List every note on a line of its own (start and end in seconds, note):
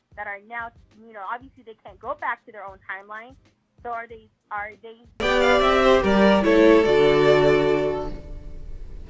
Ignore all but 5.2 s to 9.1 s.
5.20 5.60 B3
5.20 6.42 G4
5.20 5.82 D5
5.20 5.40 G5
5.40 5.60 F5
5.60 6.01 C4
5.60 6.02 E5
5.82 6.02 C5
6.02 6.44 G3
6.02 6.43 A#4
6.02 6.43 D5
6.42 6.86 A3
6.42 6.84 E4
6.42 8.08 A4
6.42 6.84 C#5
6.84 8.10 D3
6.84 8.08 F#4
6.84 8.07 D5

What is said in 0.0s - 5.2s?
that are now you know obviously they can't go back to their own timeline so are they are they